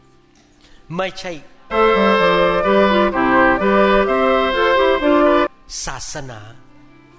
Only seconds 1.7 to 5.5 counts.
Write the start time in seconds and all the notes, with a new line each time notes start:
1.70 A3 A4 C5 E5
1.94 G3
2.17 F3 D5
2.63 G3 G4 B4
2.89 F4
3.11 C3 E4 G4 C5
3.56 G3 G4 B4 D5
4.05 C4 C5 E5
4.52 F4 A4 C5
4.75 E4 G4
5.00 D4 F4 D5
5.24 B4